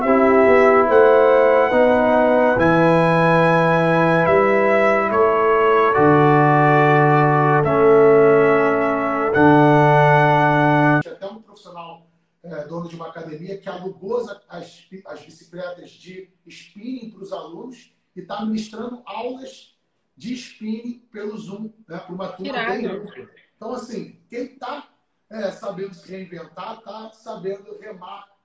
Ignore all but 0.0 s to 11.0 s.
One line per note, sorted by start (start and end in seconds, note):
0.00 0.45 C4
0.00 0.87 G4
0.00 0.85 E5
0.07 1.71 E4
0.46 0.88 B3
0.87 1.71 A3
0.87 1.68 C5
0.87 2.59 F#5
1.68 2.56 B3
1.68 2.55 D#4
1.68 5.07 B4
2.57 4.26 E3
2.57 5.94 E4
2.57 4.26 G#5
4.26 5.10 G3
4.26 5.10 E5
5.10 5.95 A3
5.10 11.01 A4
5.10 5.93 C#5
5.93 7.64 D3
5.93 7.63 F#4
5.93 7.62 D5
7.63 9.33 A3
7.63 9.32 C#4
7.63 9.33 E5
9.33 11.01 D3
9.33 11.01 D4
9.33 11.01 F#5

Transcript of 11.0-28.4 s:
Tem até um profissional é, dono de uma academia que alugou as, as, as bicicletas de spinning para os alunos e está ministrando aulas de spinning pelo Zoom, né, para uma turma bem ampla. Então, assim, quem está é, sabendo se reinventar, está sabendo remar